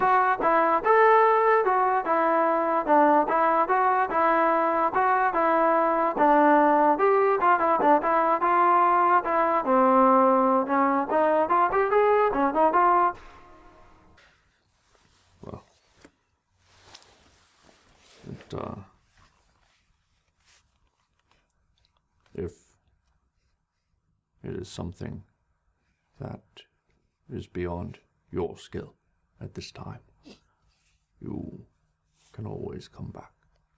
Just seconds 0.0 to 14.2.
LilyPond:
\new Staff \with { instrumentName = "trombone" } { \time 4/4 \tempo 4 = 146 fis'4 e'4 a'2 | fis'4 e'2 d'4 | e'4 fis'4 e'2 | fis'4 e'2 d'4~ |
d'4 g'4 f'8 e'8 d'8 e'8~ | e'8 f'2 e'4 c'8~ | c'2 cis'4 dis'4 | f'8 g'8 gis'4 cis'8 dis'8 f'4 | }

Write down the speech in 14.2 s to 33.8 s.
Well, it, uh, if it is something that is beyond your skill at this time, you can always come back